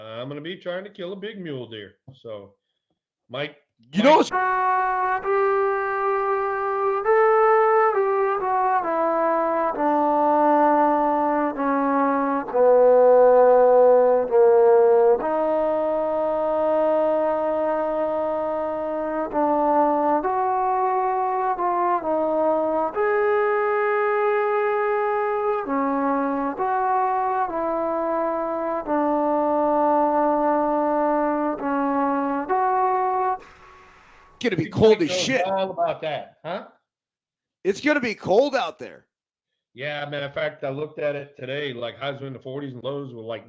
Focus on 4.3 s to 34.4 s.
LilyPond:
\new Staff \with { instrumentName = "trombone" } { \time 4/4 \tempo 4 = 66 fis'4 g'2 a'4 | g'8 fis'8 e'4 d'2 | cis'4 b2 ais4 | dis'1~ |
dis'8 d'4 fis'4. f'8 dis'8~ | dis'8 gis'2. cis'8~ | cis'8 fis'4 e'4. d'4~ | d'2 cis'4 fis'4 | }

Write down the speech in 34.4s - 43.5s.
going to be cold as shit. All about that, huh? It's going to be cold out there. Yeah, matter of fact, I looked at it today. Like highs were in the 40s and lows were like